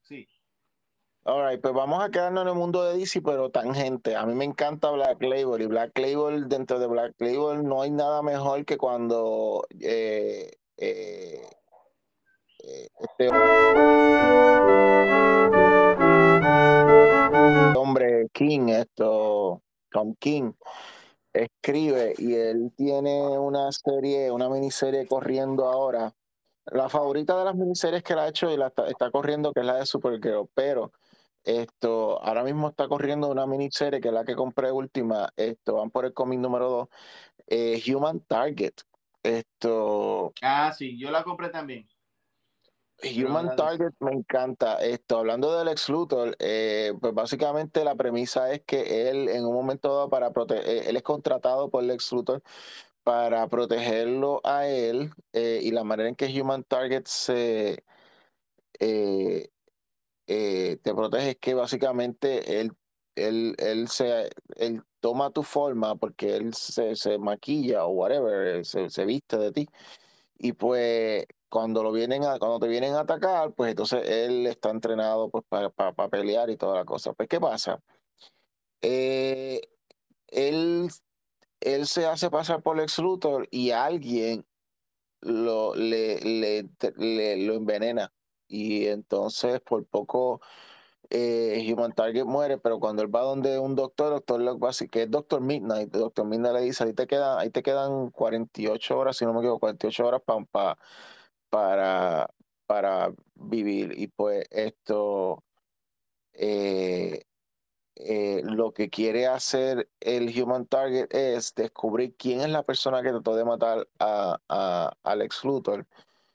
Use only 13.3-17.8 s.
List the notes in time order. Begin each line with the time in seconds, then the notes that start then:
13.30 C#4 E4 A4 E5
13.74 D4 F#5
14.19 B3 B4
14.62 G3 E5
15.07 C#4 A4
15.51 F#3 D4 D5
15.96 E3 C#4 G4 E5
16.41 D3 D4 A4 F#5
16.86 A3 E5
17.09 C#4
17.30 D3 D4 F#5
17.52 C#4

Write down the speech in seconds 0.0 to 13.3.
sí. Alright, pues vamos a quedarnos en el mundo de DC, pero tangente. A mí me encanta Black Label y Black Label, dentro de Black Label no hay nada mejor que cuando eh, eh, este